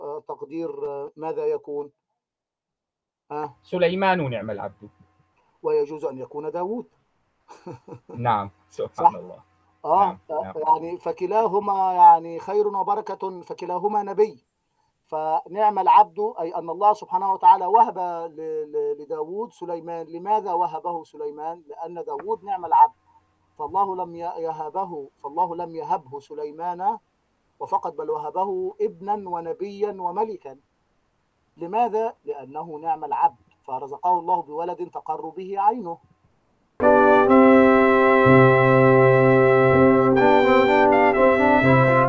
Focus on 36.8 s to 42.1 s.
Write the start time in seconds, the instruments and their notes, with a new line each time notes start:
36.80 tuba B3, trombone D4, horn G4, trumpet D5
37.26 trombone C4, tuba C4, trumpet E5
38.25 tuba C3
39.72 tuba C4
40.15 tuba B3, trombone D4, trumpet G5
40.43 trombone C4
40.66 trombone D4
40.91 trumpet F5
41.13 trombone C4, tuba C4, trumpet E5
41.38 trombone D4
41.62 tuba C3, trombone E4, horn C5
41.88 trombone F4